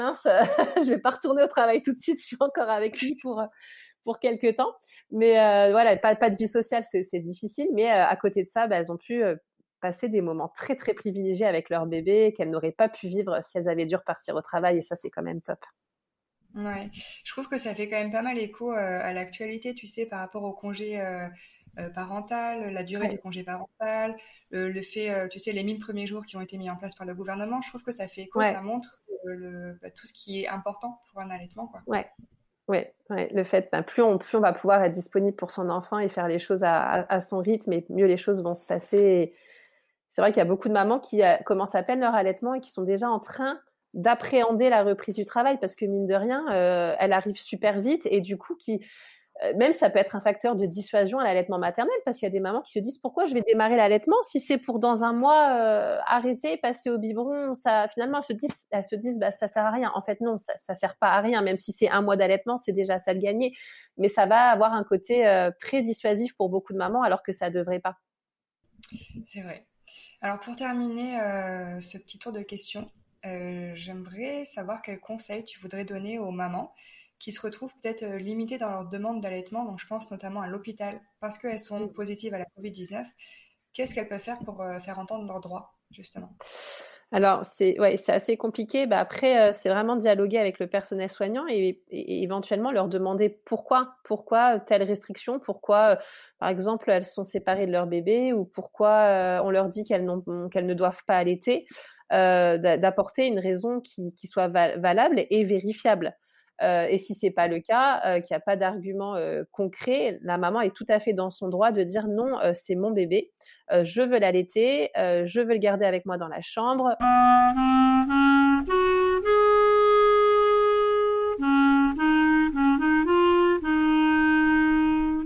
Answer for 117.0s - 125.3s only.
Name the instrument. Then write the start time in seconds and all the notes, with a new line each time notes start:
clarinet
117.00 B3
117.54 C4
118.06 C#4
118.67 F#4
119.22 G#4
121.38 C#4
121.95 D#4
122.52 C#4
122.77 D#4
123.04 F4
123.61 D#4